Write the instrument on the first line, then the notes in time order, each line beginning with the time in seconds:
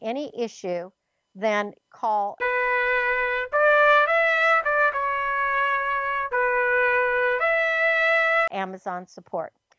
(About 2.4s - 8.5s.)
trumpet
2.40 B4
3.52 D5
4.06 E5
4.64 D5
4.93 C#5
6.31 B4
7.39 E5